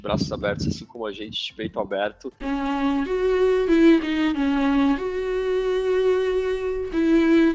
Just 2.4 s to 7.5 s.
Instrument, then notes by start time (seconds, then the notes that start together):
viola
2.41 C#4
3.05 F#4
3.67 E4
4.02 D#4
4.34 C#4
4.97 F#4
6.92 E4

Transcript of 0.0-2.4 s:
braços abertos, assim como a gente de peito aberto,